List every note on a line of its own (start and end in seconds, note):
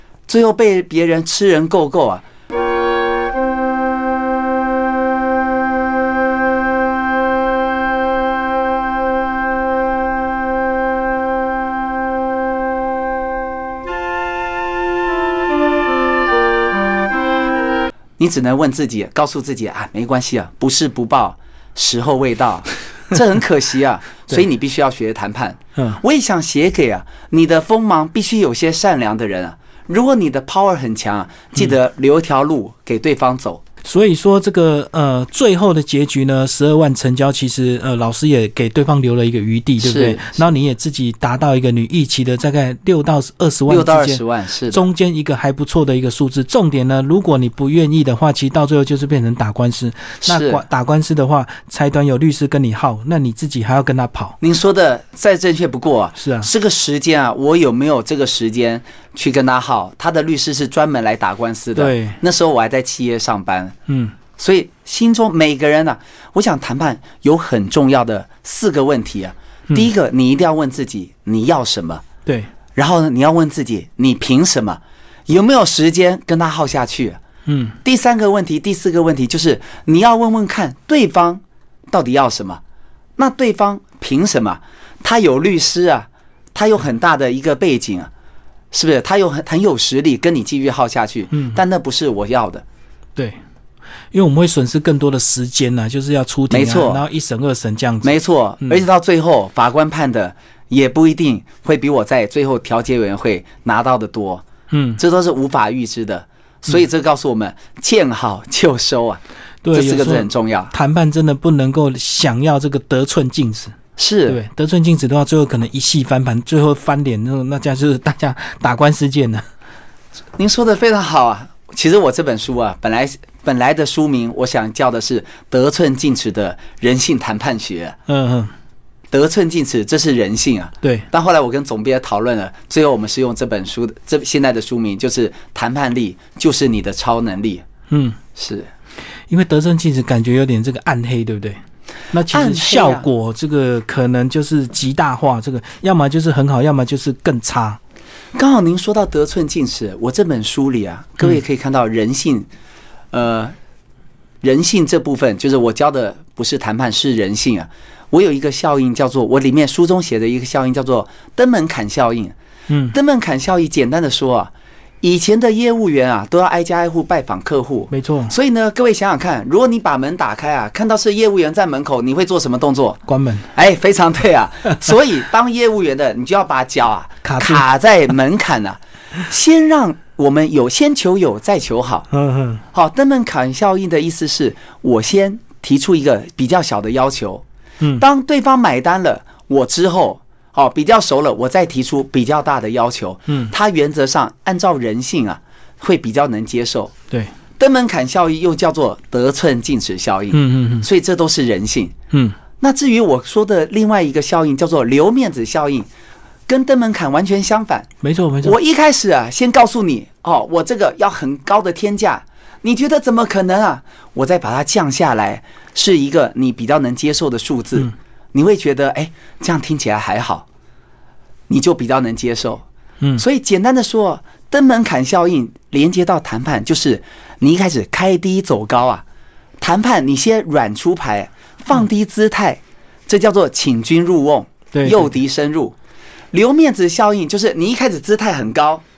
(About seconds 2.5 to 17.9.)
2.50 3.31 A#3
2.50 3.31 F4
2.50 3.32 C#5
2.50 13.86 G5
3.31 13.86 C4
3.31 13.84 E4
3.31 15.48 C5
13.84 17.08 F4
13.84 15.06 F4
13.84 16.26 A5
15.06 15.46 E4
15.48 15.85 D4
15.48 17.09 D5
15.85 16.26 C4
16.26 16.70 A#3
16.26 17.88 G5
16.71 17.10 G3
17.09 17.90 C4
17.09 17.90 E4
17.09 17.50 C5
17.54 17.90 A#4